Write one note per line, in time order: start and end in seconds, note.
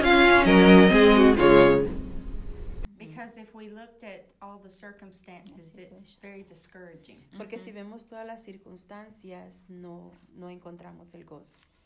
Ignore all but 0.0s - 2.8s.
0.00 0.88 C#4
0.00 0.45 C#4
0.00 0.45 F4
0.00 0.45 F5
0.45 0.90 F#3
0.45 0.91 A#4
0.45 1.36 D#5
0.88 1.36 G#3
0.88 1.33 C4
0.88 1.15 G#4
1.16 1.37 F#4
1.37 1.85 C#3
1.37 1.85 G#3
1.37 1.82 F4
1.37 1.84 C#5